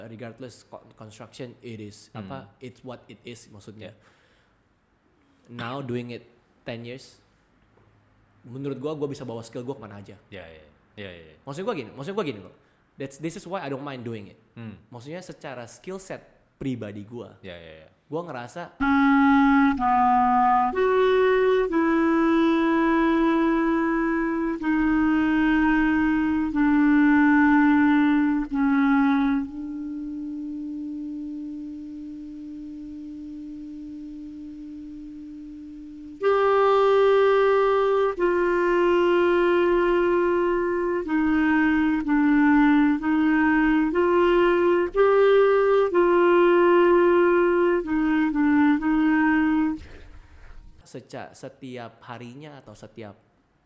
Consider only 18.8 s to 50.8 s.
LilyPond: \new Staff \with { instrumentName = "clarinet" } { \time 4/4 \tempo 4 = 62 cis'4 b4 fis'4 e'4~ | e'2 dis'2 | d'2 cis'4 d'4~ | d'1~ |
d'2 g'2 | f'2. dis'4 | d'4 dis'4 f'4 g'4 | f'2 dis'8 d'8 dis'4 | }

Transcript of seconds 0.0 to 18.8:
regardless co- construction it is apa it's what it is maksudnya now doing it 10 years menurut gua gua bisa bawa skill gua ke mana aja Ya, ya, ya, ya. ya. maksud gua gini maksud gua gini loh that's this is why I don't mind doing it Hmm. maksudnya secara skill set pribadi gua Ya, ya, ya. gue ngerasa